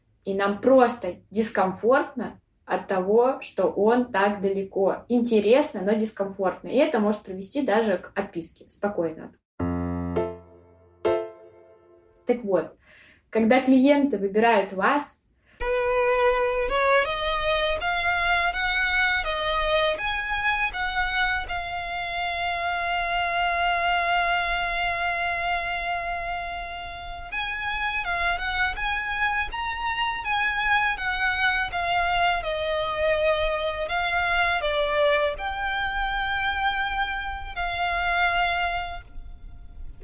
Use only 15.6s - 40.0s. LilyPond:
\new Staff \with { instrumentName = "violin" } { \time 4/4 \tempo 4 = 82 b'4. cis''8 dis''4 f''4 | fis''4 dis''4 gis''4 fis''4 | f''1~ | f''1 |
gis''4 f''8 fis''8 gis''4 ais''4 | gis''4 fis''4 f''4 dis''4~ | dis''4 f''4 d''4 g''4~ | g''2 f''2 | }